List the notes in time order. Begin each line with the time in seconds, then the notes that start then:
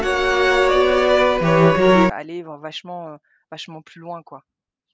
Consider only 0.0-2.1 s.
0.00 A#3 F#4 C#5 F#5
0.68 B3 D5
1.08 B4
1.40 E3 G4 C#5
1.75 F#3 F#4 A#4
1.94 E4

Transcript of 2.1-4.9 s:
aller vachement, vachement plus loin, quoi.